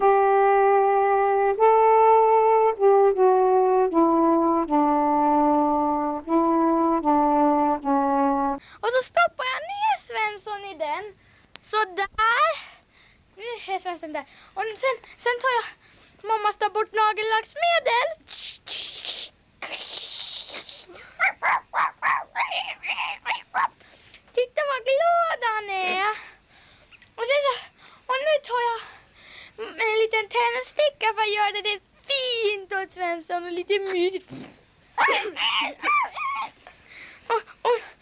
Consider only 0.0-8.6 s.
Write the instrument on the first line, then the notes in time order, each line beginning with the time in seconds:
saxophone
0.00 G4
1.57 A4
2.76 G4
3.13 F#4
3.89 E4
4.65 D4
6.23 E4
7.00 D4
7.79 C#4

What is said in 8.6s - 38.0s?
och så stoppar jag ner Svensson i den. Så där. Nu är Svensson där. Och sen, sen tar jag mammas ta bort nagellacksmedel. Titta vad glad han är. Och sen så, och nu tar jag en liten tändsticka för att göra det fint åt Svensson och lite mysigt. Och, och,